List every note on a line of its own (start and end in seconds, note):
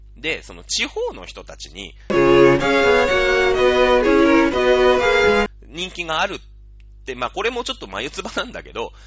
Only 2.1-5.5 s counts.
2.10 2.60 C#3
2.10 2.59 F4
2.10 2.59 G#4
2.10 2.58 C#5
2.59 2.83 C#4
2.59 3.08 G#4
2.59 3.55 C#5
2.59 3.06 F5
2.83 3.07 B3
3.06 3.58 A#3
3.06 4.04 F#4
3.06 3.54 F#5
3.54 4.05 B3
3.54 4.01 B4
3.54 4.02 D#5
4.01 4.52 C#4
4.01 4.52 E4
4.01 4.24 G#4
4.01 4.51 C#5
4.24 4.48 A#4
4.50 4.99 B3
4.50 5.00 F#4
4.50 5.46 B4
4.50 4.99 D#5
4.99 5.23 A#3
4.99 5.46 G#4
4.99 5.46 F5
5.26 5.46 G#3